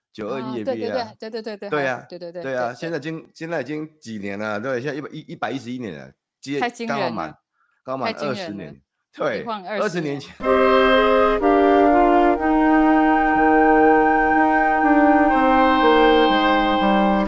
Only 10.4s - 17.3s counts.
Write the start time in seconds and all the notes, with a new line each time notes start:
10.40 C4 G4 C5 D#5
10.93 G#4
11.39 D4 G4 A#4 F5
11.91 F4
12.35 D#4 G5
13.35 D#3
14.35 D#4
14.82 D4
15.29 C4 C5
15.81 A#3
16.29 G#3
16.80 G3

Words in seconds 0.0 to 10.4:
九二一 MBA 啊。对对对对对对啊，对对对。对啊，现在已经现在已经几年了？对，现在一百一一百一十一年了，接刚好满刚好满二十年。对，二十年前。